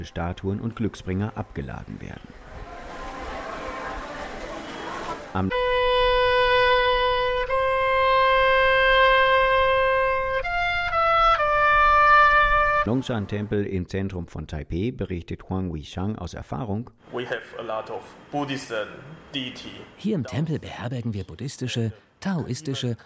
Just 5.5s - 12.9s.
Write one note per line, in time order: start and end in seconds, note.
5.50 7.46 B4
7.48 10.43 C5
10.43 10.91 F5
10.91 11.37 E5
11.37 12.85 D5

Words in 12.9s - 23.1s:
Longshan-Tempel im Zentrum von Taipei berichtet Huang Weishang aus Erfahrung. Hier im Tempel beherbergen wir buddhistische, taoistische